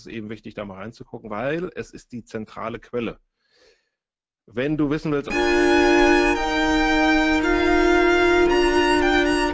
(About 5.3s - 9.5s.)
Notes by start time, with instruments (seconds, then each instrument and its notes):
5.30 cello D4, viola F4, violin A#4 G#5
6.35 cello D#4, viola D#4, violin G5
7.43 viola F4, violin F5
8.48 cello D4, violin A#5
9.01 violin G5
9.25 violin A#5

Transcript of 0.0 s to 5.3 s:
ist eben wichtig, da mal reinzugucken, weil es ist die zentrale Quelle. Wenn du wissen willst,